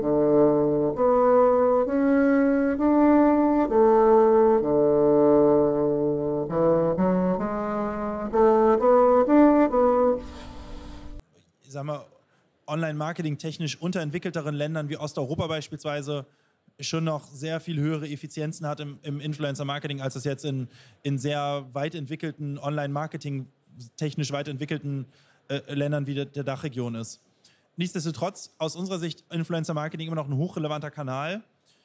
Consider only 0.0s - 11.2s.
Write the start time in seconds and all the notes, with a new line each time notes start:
0.00 D3
0.95 B3
1.85 C#4
2.77 D4
3.68 A3
4.61 D3
6.48 E3
6.96 F#3
7.37 G#3
8.32 A3
8.79 B3
9.26 D4
9.69 B3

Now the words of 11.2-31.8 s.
ich sag mal, online-marketing technisch unterentwickelteren Ländern wie Osteuropa beispielsweise schon noch sehr viel höhere Effizienzen hat im, im Influencer-Marketing, als es jetzt in, in sehr weit entwickelten Online-Marketing, technisch weit entwickelten äh, Ländern wie der, der Dachregion ist. Nichtsdestotrotz, aus unserer Sicht, Influencer Marketing immer noch ein hochrelevanter Kanal.